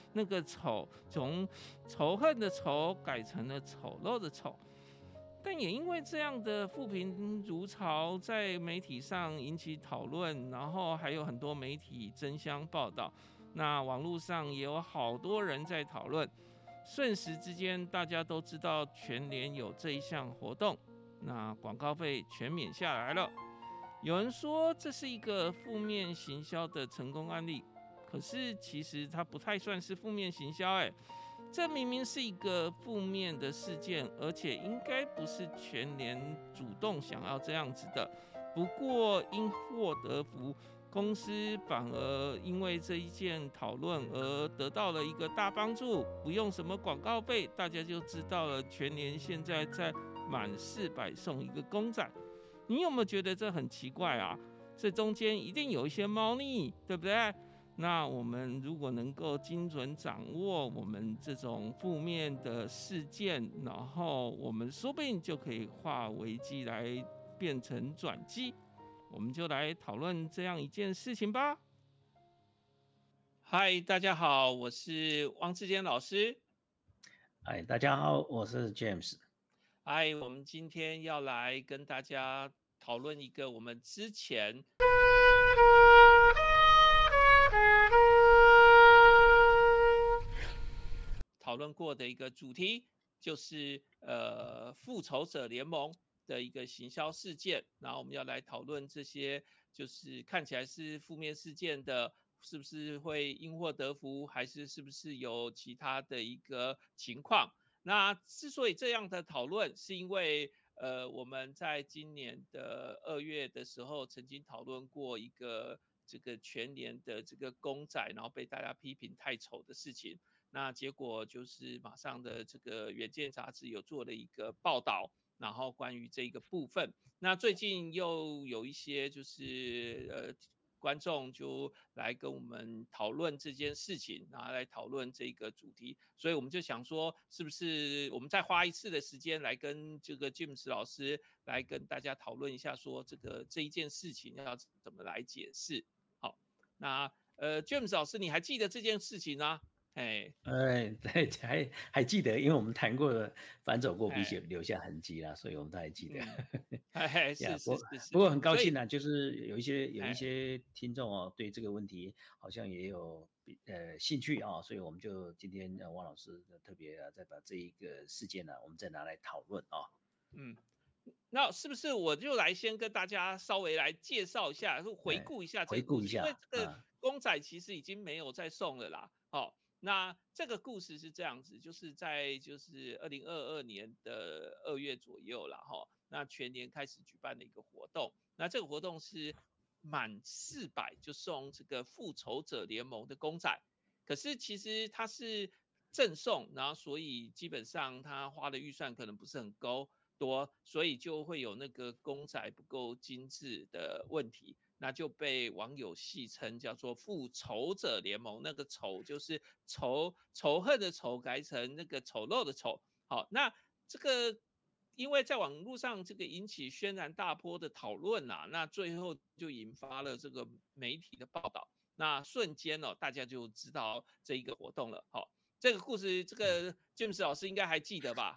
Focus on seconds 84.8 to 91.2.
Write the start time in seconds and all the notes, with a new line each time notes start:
84.80 B4
85.56 A#4
86.35 D#5
87.10 C#5
87.52 G#4
87.90 A#4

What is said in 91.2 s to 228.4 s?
讨论过的一个主题。就是呃复仇者联盟的一个行销事件，然后我们要来讨论这些，就是看起来是负面事件的，是不是会因祸得福，还是是不是有其他的一个情况？那之所以这样的讨论，是因为呃我们在今年的二月的时候，曾经讨论过一个这个全年的这个公仔，然后被大家批评太丑的事情。那结果就是马上的这个《远见》杂志有做了一个报道，然后关于这个部分。那最近又有一些就是呃观众就来跟我们讨论这件事情，然后来讨论这个主题。所以我们就想说，是不是我们再花一次的时间来跟这个 James 老师来跟大家讨论一下，说这个这一件事情要怎么来解释？好，那呃 James 老师，你还记得这件事情吗？哎 哎，对， 还还记得，因为我们谈过反走过，鼻血留下痕迹啦，所以我们都还记得。哎，是是是。不过很高兴呢，就是有一些有一些听众哦，对这个问题好像也有呃兴趣啊，所以我们就今天汪老师特别啊，再把这一个事件呢，我们再拿来讨论啊。嗯，那是不是我就来先跟大家稍微来介绍一下，回顾一下，回顾一下，因为这个公仔其实已经没有再送了啦。好。那这个故事是这样子，就是在就是二零二二年的二月左右了哈。那全年开始举办的一个活动，那这个活动是满四百就送这个复仇者联盟的公仔，可是其实它是赠送，然后所以基本上他花的预算可能不是很高多，所以就会有那个公仔不够精致的问题。那就被网友戏称叫做“复仇者联盟”，那个“仇”就是仇仇恨的“仇”，改成那个丑陋的“丑”。好，那这个因为在网络上这个引起轩然大波的讨论呐，那最后就引发了这个媒体的报道，那瞬间哦，大家就知道这一个活动了。好，这个故事，这个 James 老师应该还记得吧？